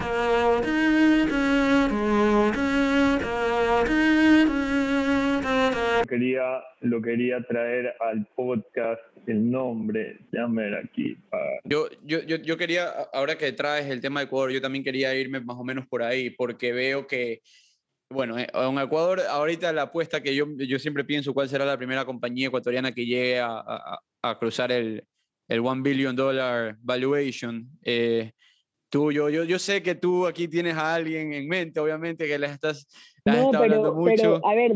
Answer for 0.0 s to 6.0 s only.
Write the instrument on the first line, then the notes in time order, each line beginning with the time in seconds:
cello
0.00 A#3
0.63 D#4
1.29 C#4
1.89 G#3
2.54 C#4
3.22 A#3
3.86 D#4
4.47 C#4
5.43 C4
5.72 A#3